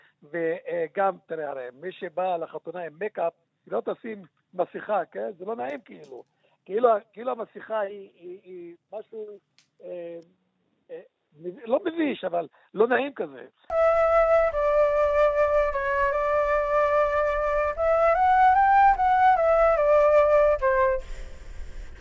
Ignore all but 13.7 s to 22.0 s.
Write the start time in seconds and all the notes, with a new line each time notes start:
13.70 E5
14.52 D5
15.72 C#5
16.12 D5
17.76 E5
18.14 F#5
18.54 G5
18.96 F#5
19.36 E5
19.76 D5
20.60 C5